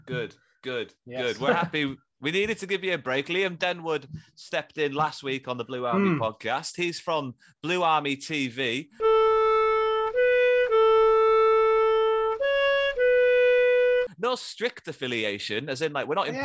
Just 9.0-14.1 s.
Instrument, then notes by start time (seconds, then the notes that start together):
clarinet
9.00 A4
10.13 B4
10.69 A4
12.39 C#5
12.96 B4